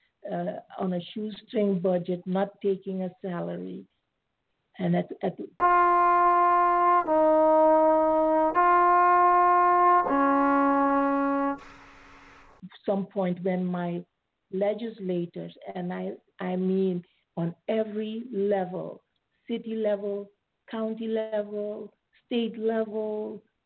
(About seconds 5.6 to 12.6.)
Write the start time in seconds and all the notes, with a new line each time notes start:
5.60 F4
7.06 D#4
8.54 F4
10.08 C#4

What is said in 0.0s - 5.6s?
uh, on a shoestring budget, not taking a salary. And at at